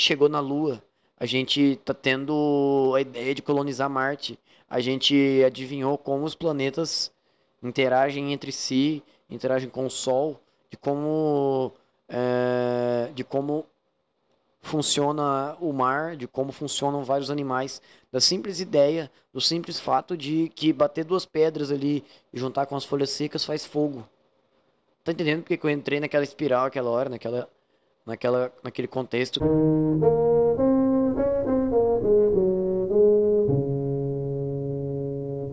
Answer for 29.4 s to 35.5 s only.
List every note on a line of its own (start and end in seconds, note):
29.40 29.97 D#3
30.01 30.57 A#3
30.57 31.15 C4
31.16 31.45 C#4
31.46 31.71 C4
31.71 32.00 A#3
32.02 32.31 G#3
32.34 32.89 F#3
32.89 33.47 G#3
33.48 35.52 C#3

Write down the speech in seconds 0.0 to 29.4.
chegou na Lua a gente tá tendo a ideia de colonizar Marte. A gente adivinhou como os planetas interagem entre si, interagem com o Sol, de como é, de como funciona o mar, de como funcionam vários animais, da simples ideia, do simples fato de que bater duas pedras ali e juntar com as folhas secas faz fogo. Tá entendendo porque que eu entrei naquela espiral aquela hora, naquela, naquela, naquele contexto